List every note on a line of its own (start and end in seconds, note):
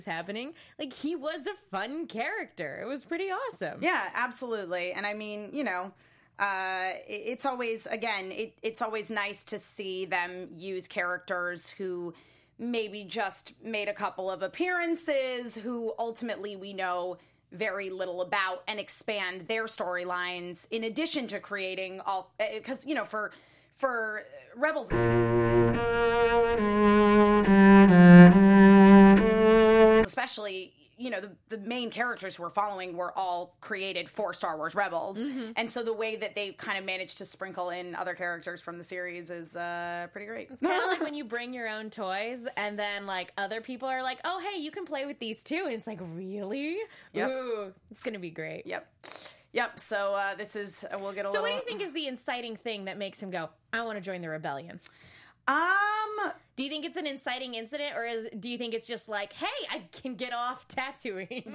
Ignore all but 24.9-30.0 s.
24.92 25.74 A#2
25.74 26.58 A#3
26.58 27.43 G#3
27.46 27.88 G3
27.88 28.31 F3
28.31 29.17 G3
29.19 30.04 A3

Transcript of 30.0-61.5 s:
especially you know the, the main characters who we're following were all created for star wars rebels and so the way that they kind of managed to sprinkle in other characters from the series is uh, pretty great It's Kind of like when you bring your own toys and then like other people are like, "Oh, hey, you can play with these too," and it's like, "Really? Yep. Ooh, it's gonna be great." yep Yep. So uh, this is uh, we'll get a little bit. So, little. what do you think is the inciting thing that makes him go, I want to join the rebellion? Um. Do you think it's an inciting incident, or is do you think it's just like, hey, I can get off Tatooine?